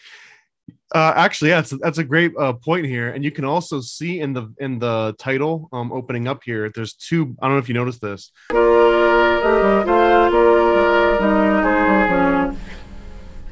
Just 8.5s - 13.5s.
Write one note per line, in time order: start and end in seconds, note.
8.50 9.39 A#3
8.50 9.41 F4
8.50 9.86 A#4
8.50 9.41 D5
9.41 9.61 A3
9.41 9.83 G4
9.41 9.85 D#5
9.61 9.83 G3
9.83 10.30 A3
9.83 11.16 F4
9.83 10.30 C5
9.83 10.30 F5
10.30 10.74 A#3
10.30 11.62 A#4
10.30 11.20 D5
10.74 11.18 G#3
11.18 11.63 G3
11.18 12.07 D#4
11.18 11.64 D#5
11.62 11.86 G#3
11.62 12.51 G#4
11.62 12.07 C5
11.86 12.06 G3
12.06 12.51 F3
12.06 12.51 C#4
12.06 12.52 C#5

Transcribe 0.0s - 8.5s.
Uh, actually, yeah, that's, that's a great uh, point here, and you can also see in the in the title um, opening up here. There's two. I don't know if you noticed this,